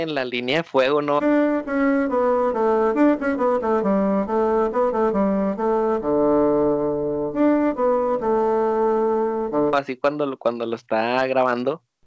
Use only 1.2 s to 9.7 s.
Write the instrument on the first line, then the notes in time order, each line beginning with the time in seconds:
bassoon
1.20 D4
1.66 C#4
2.09 B3
2.53 A3
2.94 D4
3.20 C#4
3.37 B3
3.61 A3
3.83 G3
4.26 A3
4.72 B3
4.92 A3
5.12 G3
5.56 A3
6.01 D3
7.32 D4
7.75 B3
8.20 A3
9.51 D3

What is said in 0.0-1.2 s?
en la línea de fuego, ¿no?